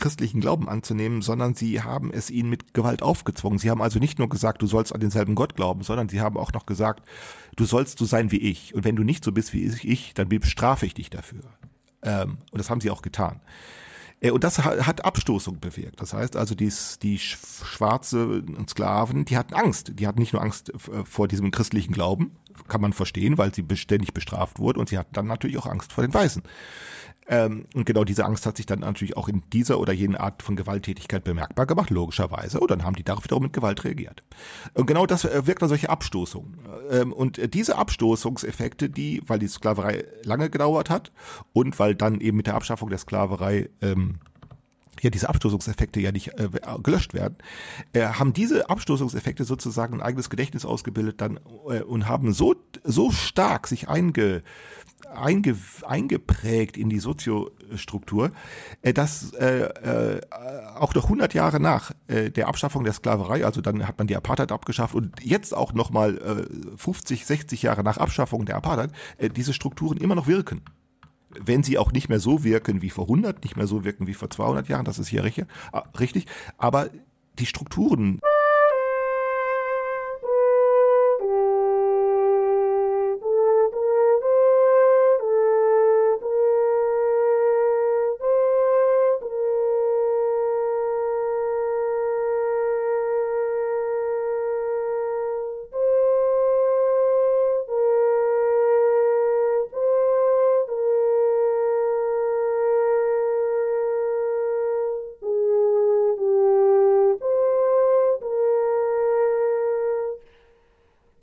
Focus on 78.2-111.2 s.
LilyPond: \new Staff \with { instrumentName = "horn" } { \time 4/4 \tempo 4 = 60 d''8 c''4. b'4 g'4~ | g'4 a'8 ais'8 c''4 a'4 | ais'2 c''4 ais'4~ | ais'1~ |
ais'4. c''2 ais'8~ | ais'4. c''4 ais'4.~ | ais'2. gis'4 | g'4 c''4 ais'2 | }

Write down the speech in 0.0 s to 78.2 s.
christlichen Glauben anzunehmen, sondern sie haben es ihnen mit Gewalt aufgezwungen. Sie haben also nicht nur gesagt, du sollst an denselben Gott glauben, sondern sie haben auch noch gesagt, du sollst so sein wie ich. Und wenn du nicht so bist wie ich, dann bestrafe ich dich dafür. Ähm, und das haben sie auch getan. Äh, und das hat Abstoßung bewirkt. Das heißt also, die, die schwarze Sklaven, die hatten Angst. Die hatten nicht nur Angst äh, vor diesem christlichen Glauben, kann man verstehen, weil sie beständig bestraft wurden, und sie hatten dann natürlich auch Angst vor den Weißen. Ähm, und genau diese Angst hat sich dann natürlich auch in dieser oder jenen Art von Gewalttätigkeit bemerkbar gemacht, logischerweise. Und dann haben die darauf wiederum mit Gewalt reagiert. Und genau das äh, wirkt dann solche Abstoßungen. Ähm, und diese Abstoßungseffekte, die, weil die Sklaverei lange gedauert hat und weil dann eben mit der Abschaffung der Sklaverei ähm, ja diese Abstoßungseffekte ja nicht äh, gelöscht werden, äh, haben diese Abstoßungseffekte sozusagen ein eigenes Gedächtnis ausgebildet dann äh, und haben so so stark sich einge einge, eingeprägt in die Soziostruktur, äh, dass äh, äh, auch noch 100 Jahre nach äh, der Abschaffung der Sklaverei, also dann hat man die Apartheid abgeschafft und jetzt auch nochmal äh, 50, 60 Jahre nach Abschaffung der Apartheid, äh, diese Strukturen immer noch wirken wenn sie auch nicht mehr so wirken wie vor 100, nicht mehr so wirken wie vor 200 Jahren, das ist hier richtig, äh, richtig aber die Strukturen